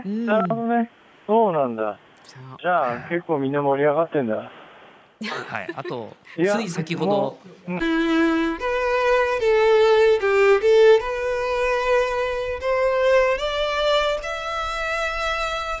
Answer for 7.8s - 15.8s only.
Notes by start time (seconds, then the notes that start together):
7.80 E4
8.59 B4
9.39 A4
10.20 G4
10.61 A4
11.00 B4
12.60 C5
13.38 D5
14.23 E5